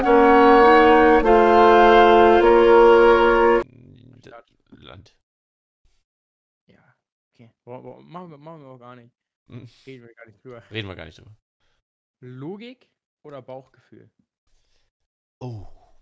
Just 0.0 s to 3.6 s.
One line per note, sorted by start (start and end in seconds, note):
0.00 1.21 A#3
0.00 0.62 C#4
0.00 1.24 C#5
0.00 1.20 F#5
0.62 1.22 D#4
1.21 2.40 A3
1.21 3.62 F4
1.21 2.44 C5
1.21 2.42 F5
2.40 3.60 A#3
2.40 3.62 A#4
2.40 3.62 C#5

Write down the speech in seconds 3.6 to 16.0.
Stadt. Land. Ja, okay. Machen, wir, machen wir auch gar nicht. Hm, Reden wir gar nicht drüber. Reden wir gar nicht drüber. Logik oder Bauchgefühl? Oh,